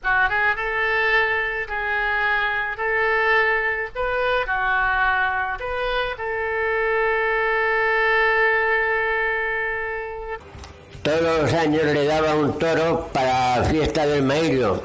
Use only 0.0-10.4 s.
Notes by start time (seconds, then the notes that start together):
0.03 F#4
0.29 G#4
0.55 A4
1.68 G#4
2.77 A4
3.95 B4
4.46 F#4
5.59 B4
6.18 A4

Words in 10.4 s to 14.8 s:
todos los años le daba un toro para la fiesta del maíz.